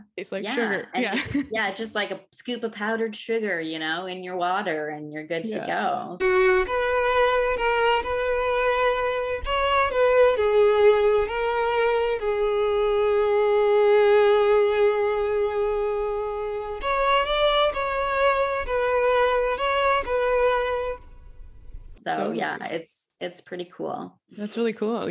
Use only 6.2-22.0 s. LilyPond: \new Staff \with { instrumentName = "violin" } { \time 4/4 \tempo 4 = 130 fis'4 b'2 ais'4 | b'2. cis''4 | b'4 gis'2 ais'4~ | ais'4 gis'2.~ |
gis'1~ | gis'2. cis''4 | d''4 cis''2 b'4~ | b'4 cis''4 b'2 | }